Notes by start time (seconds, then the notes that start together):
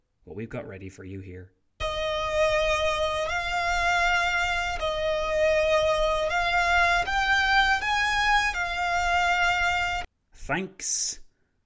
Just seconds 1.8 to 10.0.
1.80 D#5
3.28 F5
4.79 D#5
6.29 F5
7.06 G5
7.81 G#5
8.54 F5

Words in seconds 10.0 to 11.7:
Thanks,